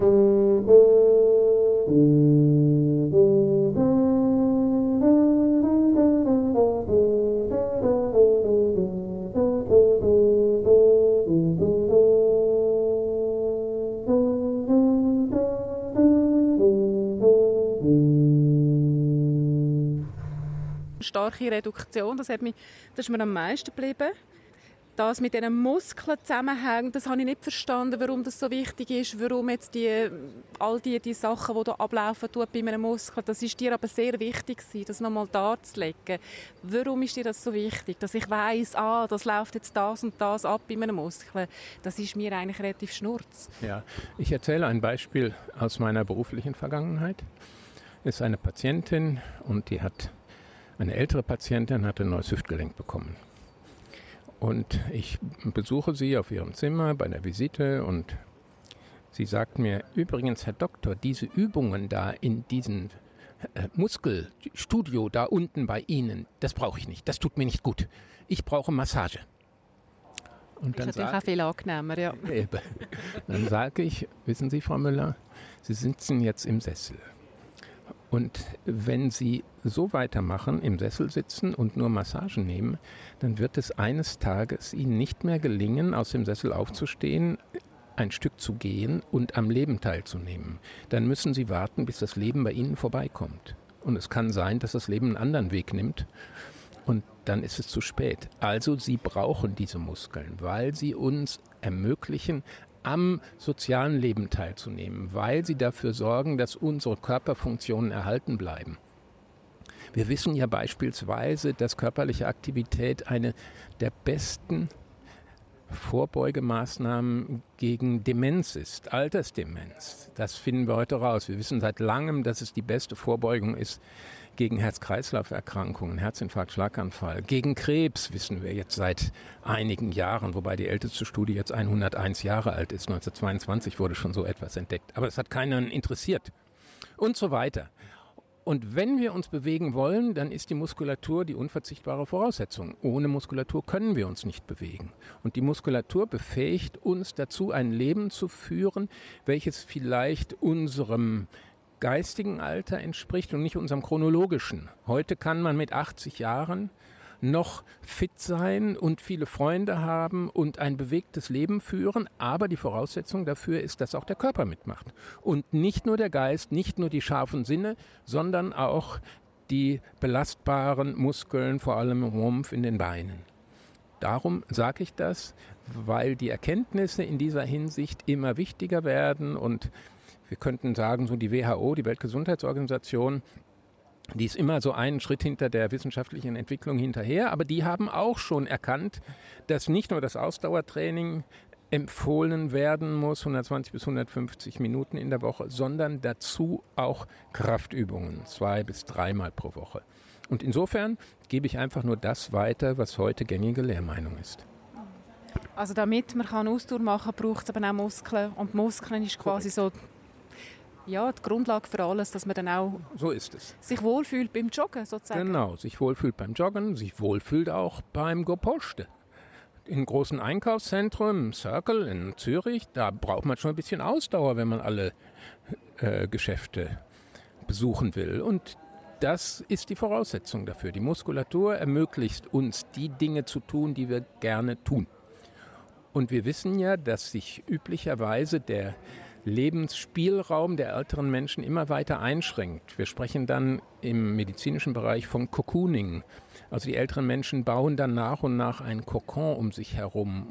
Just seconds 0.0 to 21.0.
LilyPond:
\new Staff \with { instrumentName = "tuba" } { \time 4/4 \tempo 4 = 96 g4 a2 d4~ | d4 g4 c'2 | d'4 dis'8 d'8 c'8 ais8 gis4 | cis'8 b8 a8 gis8 fis4 b8 a8 |
gis4 a4 e8 gis8 a4~ | a2~ a8 b4 c'8~ | c'8 cis'4 d'4 g4 a8~ | a8 d2.~ d8 | }